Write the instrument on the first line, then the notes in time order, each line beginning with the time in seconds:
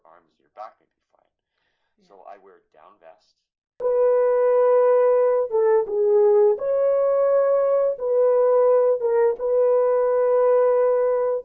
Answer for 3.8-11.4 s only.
horn
3.80 B4
5.50 A4
5.86 G#4
6.58 C#5
7.98 B4
9.00 A#4
9.38 B4